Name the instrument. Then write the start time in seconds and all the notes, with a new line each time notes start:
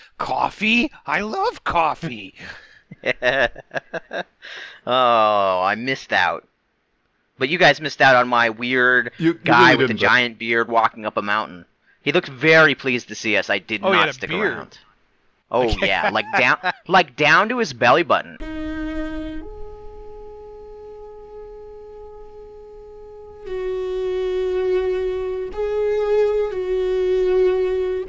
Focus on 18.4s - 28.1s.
viola
18.40 D#4
19.41 G#4
23.46 F#4
25.52 G#4
26.51 F#4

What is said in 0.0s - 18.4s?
"Coffee? I love coffee." oh, I missed out. But you guys missed out on my weird you, you guy really with the giant beard walking up a mountain. He looked very pleased to see us. I did Oh, he had not a stick beard. around. Oh yeah, like down, like down to his belly button.